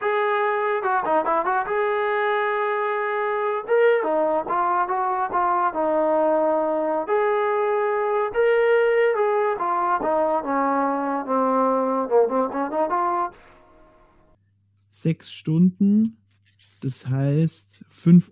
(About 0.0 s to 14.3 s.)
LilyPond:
\new Staff \with { instrumentName = "trombone" } { \time 4/4 \tempo 4 = 144 gis'2 fis'8 dis'8 e'8 fis'8 | gis'1~ | gis'8. ais'4 dis'4 f'4 fis'16~ | fis'8. f'4 dis'2~ dis'16~ |
dis'4 gis'2. | ais'2 gis'4 f'4 | dis'4 cis'2 c'4~ | c'4 ais8 c'8 cis'8 dis'8 f'4 | }